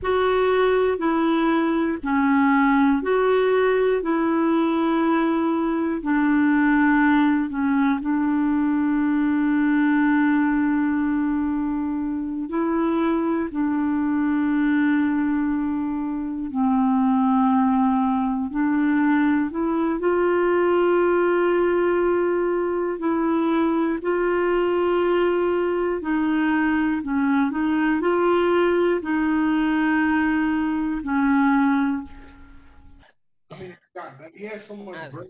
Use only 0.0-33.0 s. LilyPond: \new Staff \with { instrumentName = "clarinet" } { \time 4/4 \tempo 4 = 60 fis'4 e'4 cis'4 fis'4 | e'2 d'4. cis'8 | d'1~ | d'8 e'4 d'2~ d'8~ |
d'8 c'2 d'4 e'8 | f'2. e'4 | f'2 dis'4 cis'8 dis'8 | f'4 dis'2 cis'4 | }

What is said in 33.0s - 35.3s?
I mean, better. he has so much bread.